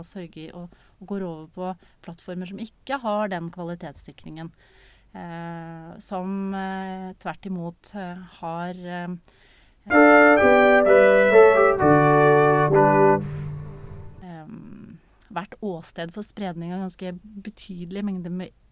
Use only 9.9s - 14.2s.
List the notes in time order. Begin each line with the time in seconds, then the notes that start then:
9.90 D4 A4 D5 F5
10.36 B3 G4 G5
10.84 G3 B4 E5
11.29 A3 A4 C#5
11.55 G4
11.78 D3 F#4 A4 D5
12.68 G3 D4
12.74 G4 B4